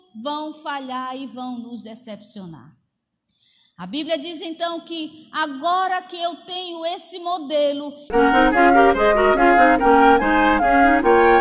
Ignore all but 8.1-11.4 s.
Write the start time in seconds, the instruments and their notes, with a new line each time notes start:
8.10 bassoon A#3, clarinet C#4, oboe A#4, flute F#5
8.32 bassoon C4, clarinet D#4
8.50 bassoon C#4, clarinet F4, oboe G#4, flute F5
8.74 clarinet G4, oboe A#4
8.93 bassoon G#3, clarinet G#4, oboe C5, flute D#5
9.14 clarinet F#4, oboe A#4
9.33 bassoon C#4, clarinet F4, oboe G#4, flute F5
9.57 bassoon C4, clarinet D#4
9.78 bassoon A#3, clarinet C#4, oboe A#4, flute G5
10.18 bassoon G#3, clarinet D#4, oboe C5, flute G#5
10.58 bassoon C#4, clarinet C#4, oboe G#4, flute F5
10.83 clarinet D#4
11.01 bassoon A#3, clarinet F4, oboe C#5, flute G5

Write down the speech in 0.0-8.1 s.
vão falhar e vão nos decepcionar. A Bíblia diz então que agora que eu tenho esse modelo,